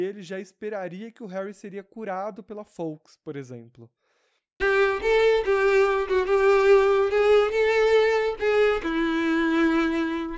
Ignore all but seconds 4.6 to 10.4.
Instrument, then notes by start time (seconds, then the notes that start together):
violin
4.60 G4
5.02 A4
5.45 G4
6.08 F#4
6.26 G4
7.10 G#4
7.51 A4
8.39 G#4
8.83 E4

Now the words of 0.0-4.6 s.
ele já esperaria que o Harry seria curado pela Fawkes, por exemplo.